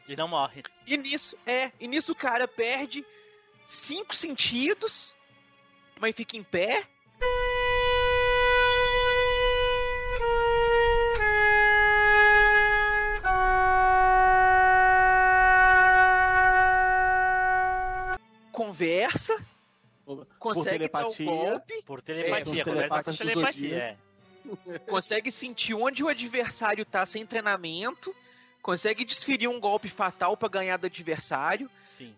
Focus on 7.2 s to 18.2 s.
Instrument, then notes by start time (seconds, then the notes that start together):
oboe
7.21 B4
10.19 A#4
11.18 G#4
13.23 F#4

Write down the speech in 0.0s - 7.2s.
E não morre. E nisso, é, e nisso o cara perde cinco sentidos, mas fica em pé,